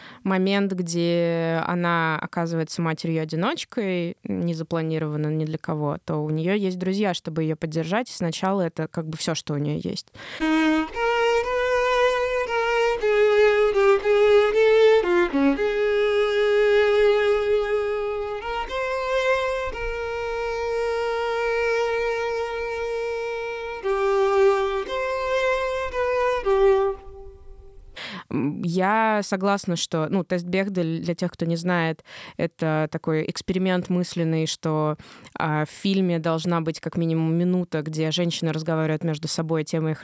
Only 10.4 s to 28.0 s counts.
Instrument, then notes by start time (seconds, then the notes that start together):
violin
10.40 D#4
10.94 A#4
11.43 B4
12.46 A#4
13.00 G#4
13.73 G4
14.03 G#4
14.53 A4
15.03 F4
15.32 C#4
15.56 G#4
18.41 A#4
18.68 C5
19.72 A#4
23.82 G4
24.87 C5
25.91 B4
26.43 G4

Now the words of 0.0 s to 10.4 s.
Момент, где она оказывается матерью-одиночкой, не запланировано ни для кого, то у нее есть друзья, чтобы ее поддержать, сначала это как бы все, что у нее есть.